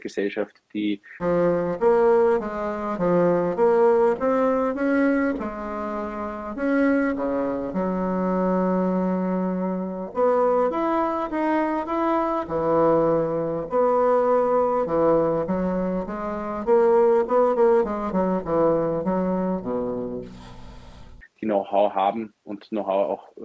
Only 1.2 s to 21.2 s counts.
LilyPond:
\new Staff \with { instrumentName = "bassoon" } { \time 4/4 \tempo 4 = 101 f4 ais4 gis4 f4 | ais4 c'4 cis'4 gis4~ | gis4 cis'4 cis4 fis4~ | fis2. b4 |
e'4 dis'4 e'4 e4~ | e4 b2 e4 | fis4 gis4 ais4 b8 ais8 | gis8 fis8 e4 fis4 b,4 | }